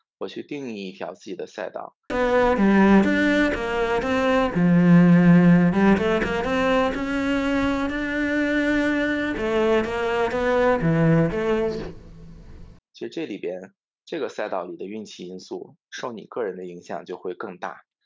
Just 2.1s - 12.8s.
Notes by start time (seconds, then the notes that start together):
2.10 B3
2.57 G3
3.03 D4
3.54 A#3
4.02 C4
4.54 F3
5.73 G3
5.97 A3
6.23 A#3
6.44 C4
6.94 C#4
7.90 D4
9.37 A3
9.84 A#3
10.31 B3
10.81 E3
11.30 A3